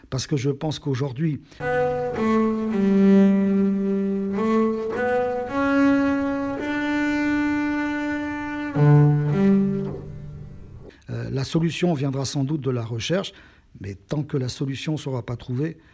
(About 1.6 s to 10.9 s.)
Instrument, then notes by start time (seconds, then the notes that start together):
double bass
1.60 B3
2.17 A3
2.72 G3
4.36 A3
4.96 B3
5.48 C#4
6.59 D4
8.76 D3
9.31 G3